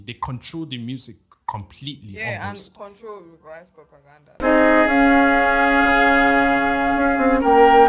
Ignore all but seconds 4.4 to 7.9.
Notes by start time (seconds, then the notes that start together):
4.40 C4 D#4 G#4 D#5
4.86 C#4 F5
5.84 C#3
6.95 C#4
7.17 C4
7.40 A#3 A#4 G5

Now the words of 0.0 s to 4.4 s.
They control the music completely. Yeah, almost. and control requires propaganda.